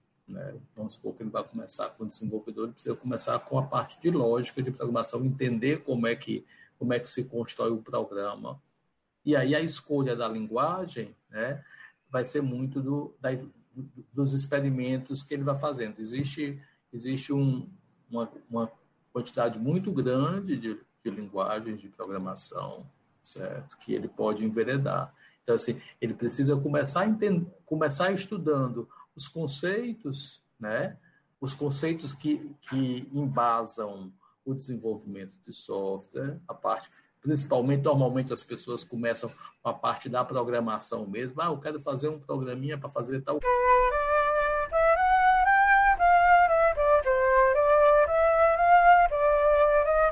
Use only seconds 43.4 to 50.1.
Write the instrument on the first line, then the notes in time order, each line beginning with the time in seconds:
flute
43.43 B4
43.91 D5
44.71 E5
44.96 F#5
45.45 G5
45.98 F5
46.48 E5
46.76 D5
47.05 C5
47.54 D5
48.06 E5
48.56 F5
49.10 D5
49.84 D#5